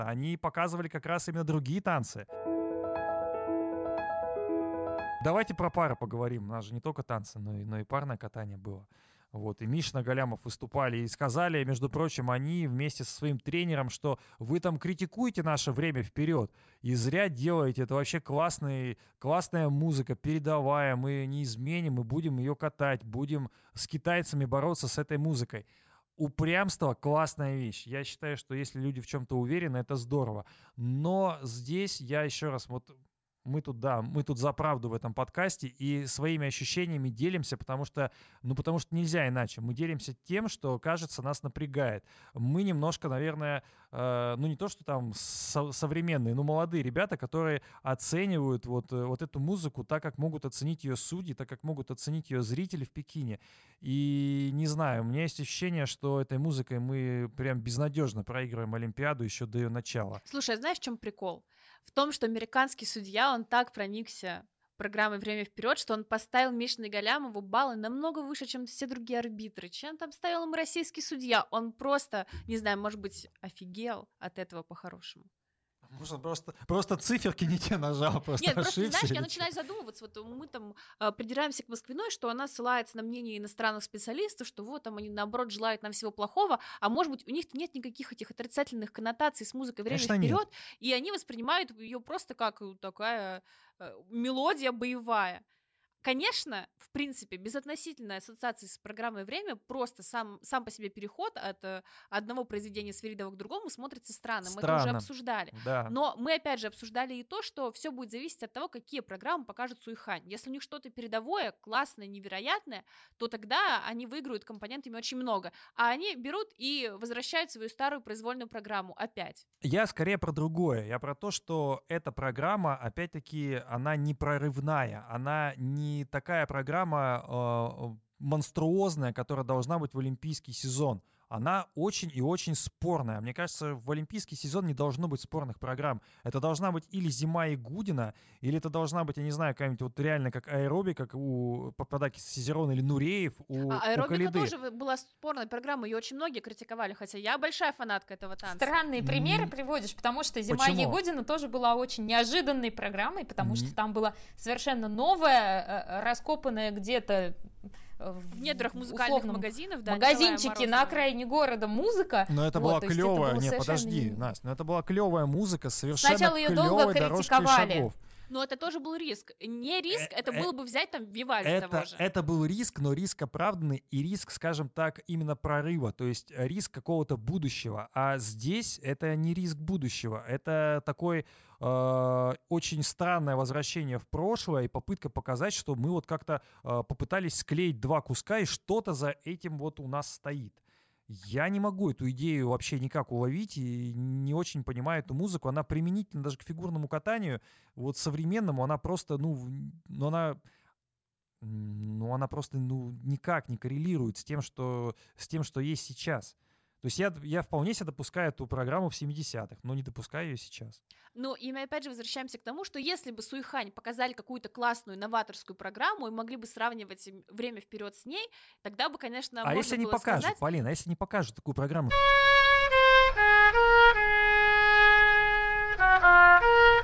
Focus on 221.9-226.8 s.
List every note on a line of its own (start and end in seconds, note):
221.90 222.70 C#5
222.70 223.11 C5
223.16 223.53 G#4
223.53 223.94 A#4
223.94 225.77 G#4
225.78 225.99 F#4
226.01 226.40 F4
226.40 226.81 A#4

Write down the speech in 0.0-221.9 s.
Они показывали как раз именно другие танцы. Давайте про пары поговорим. У нас же не только танцы, но и, но и парное катание было. Вот, и Мишна Галямов выступали и сказали, между прочим, они вместе со своим тренером, что вы там критикуете наше время вперед и зря делаете. Это вообще классный, классная музыка, передовая. Мы не изменим, мы будем ее катать, будем с китайцами бороться с этой музыкой. Упрямство— классная вещь. Я считаю, что если люди в чем-то уверены, это здорово. Но здесь я еще раз, вот мы тут, да, мы тут за правду в этом подкасте и своими ощущениями делимся, потому что, ну, потому что нельзя иначе. Мы делимся тем, что, кажется, нас напрягает. Мы немножко, наверное, э, ну, не то, что там со- современные, но молодые ребята, которые оценивают вот, э, вот эту музыку так, как могут оценить ее судьи, так, как могут оценить ее зрители в Пекине. И не знаю, у меня есть ощущение, что этой музыкой мы прям безнадежно проигрываем Олимпиаду еще до ее начала. Слушай, а знаешь, в чем прикол? В том, что американский судья, он так проникся программой «Время вперед», что он поставил Мишиной Галямову баллы намного выше, чем все другие арбитры. Чем там ставил ему российский судья? Он просто, не знаю, может быть, офигел от этого по-хорошему. Может, просто, просто циферки не те нажал, просто Нет, просто, ошибся знаешь, я начинаю задумываться, вот мы там э, придираемся к Москвиной, что она ссылается на мнение иностранных специалистов, что вот там они, наоборот, желают нам всего плохого, а может быть, у них нет никаких этих отрицательных коннотаций с музыкой «Время Конечно, нет. вперед», и они воспринимают ее просто как э, такая э, мелодия боевая. Конечно, в принципе, безотносительной ассоциации с программой «Время» просто сам, сам по себе переход от э, одного произведения Сверидова к другому смотрится странно. Мы это уже обсуждали. Да. Но мы опять же обсуждали и то, что все будет зависеть от того, какие программы покажет Суихань. Если у них что-то передовое, классное, невероятное, то тогда они выиграют компонентами очень много. А они берут и возвращают свою старую произвольную программу опять. Я скорее про другое. Я про то, что эта программа, опять-таки, она не прорывная. Она не такая программа э, монструозная, которая должна быть в олимпийский сезон. Она очень и очень спорная. Мне кажется, в олимпийский сезон не должно быть спорных программ. Это должна быть или зима Игудина, или это должна быть, я не знаю, какая-нибудь вот реально как аэроби, как у Пападаки Сизерона или Нуреев, у, А у аэробика Калиды. тоже была спорная программа, ее очень многие критиковали, хотя я большая фанатка этого танца. Странные примеры М. приводишь, потому что «Зима Почему? Ягудина» тоже была очень неожиданной программой, потому М. что там была совершенно новая, э, раскопанная где-то э, В недрах музыкальных условном магазинов, да, магазинчике Николая на окраине города музыка. Но это Вот, была клевая, не, совершенно подожди, Настя, но это была клевая музыка, совершенно Сначала её долго критиковали. шагов. Но это тоже был риск. Не риск, Э, это э, было бы взять там Вивальди Это, того же. это был риск, но риск оправданный и риск, скажем так, именно прорыва, то есть э, риск какого-то будущего. А здесь это не риск будущего, это такой э, очень странное возвращение в прошлое и попытка показать, что мы вот как-то э, попытались склеить два куска и что-то за этим вот у нас стоит. Я не могу эту идею вообще никак уловить и не очень понимаю эту музыку. Она применительна даже к фигурному катанию. Вот современному она просто, ну, ну она, ну она просто, ну, никак не коррелирует с тем, что, с тем, что есть сейчас. То есть я, я вполне себе допускаю эту программу в 70-х, но не допускаю ее сейчас. Ну, и мы опять же возвращаемся к тому, что если бы Суихань показали какую-то классную новаторскую программу и могли бы сравнивать время вперед с ней, тогда бы, конечно, а если не покажут, сказать, Полина, а если не покажут такую программу,